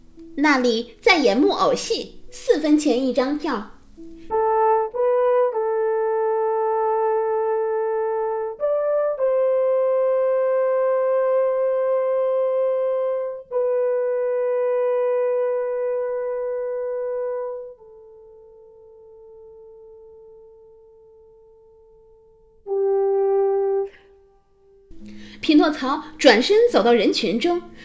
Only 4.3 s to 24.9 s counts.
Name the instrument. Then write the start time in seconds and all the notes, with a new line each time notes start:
horn
4.30 A4
4.93 B4
5.52 A4
8.59 D5
9.18 C5
13.51 B4
17.77 A4
22.66 G4